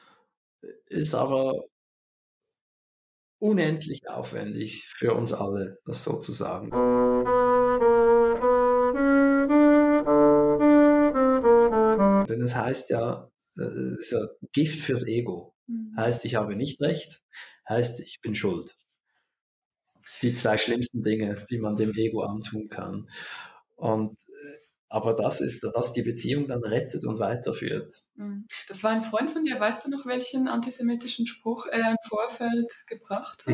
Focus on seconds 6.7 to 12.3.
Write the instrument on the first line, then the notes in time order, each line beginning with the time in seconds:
bassoon
6.72 B2
7.24 B3
7.79 A#3
8.40 B3
8.93 C#4
9.48 D4
10.04 D3
10.57 D4
11.13 C4
11.42 A#3
11.70 A3
11.97 G3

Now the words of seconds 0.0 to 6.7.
ist aber unendlich aufwendig für uns alle, das sozusagen.